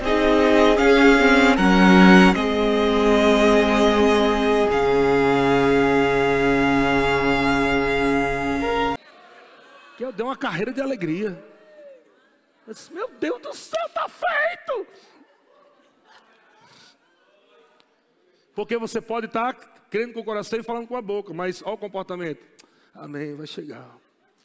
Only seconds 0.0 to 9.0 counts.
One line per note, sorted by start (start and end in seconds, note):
0.00 0.78 C4
0.00 0.77 D#4
0.00 1.56 G#4
0.00 0.77 D#5
0.77 1.16 C#4
0.77 1.57 C#4
0.77 1.55 F5
1.19 1.58 C4
1.56 2.32 F#3
1.56 2.35 C#4
1.56 2.34 A#4
1.56 2.34 F#5
2.32 4.66 G#3
2.32 4.69 C4
2.32 8.59 G#4
2.32 4.68 D#5
4.70 8.96 C#3
4.70 8.96 C#4
4.70 8.96 F5
8.59 8.96 A#4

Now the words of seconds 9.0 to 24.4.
Que eu dei uma carreira de alegria. Eu disse: Meu Deus do céu, está feito. Porque você pode estar crendo com o coração e falando com a boca, mas olha o comportamento. Amém, vai chegar.